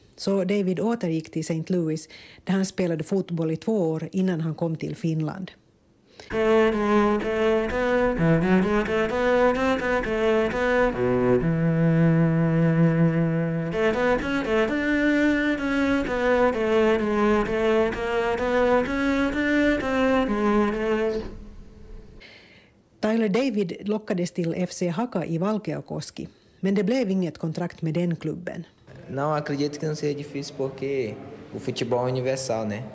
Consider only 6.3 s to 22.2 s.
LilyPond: \new Staff \with { instrumentName = "cello" } { \time 4/4 \tempo 4 = 129 a4 gis4 a4 b4 | e8 fis8 gis8 a8 b4 c'8 b8 | a4 b4 b,4 e4~ | e1 |
a8 b8 cis'8 a8 d'2 | cis'4 b4 a4 gis4 | a4 ais4 b4 cis'4 | d'4 c'4 gis4 a4 | }